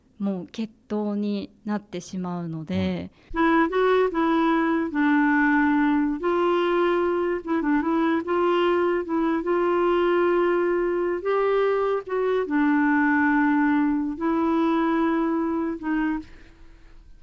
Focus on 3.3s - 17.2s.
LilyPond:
\new Staff \with { instrumentName = "clarinet" } { \time 4/4 \tempo 4 = 149 e'4 fis'4 e'2 | d'2.~ d'16 f'8.~ | f'2~ f'16 e'8 d'8 e'8.~ | e'16 f'2 e'4 f'8.~ |
f'2.~ f'8. g'16~ | g'4.~ g'16 fis'4 d'4~ d'16~ | d'2. e'4~ | e'2. dis'4 | }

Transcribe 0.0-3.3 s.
もう決闘になってしまうので、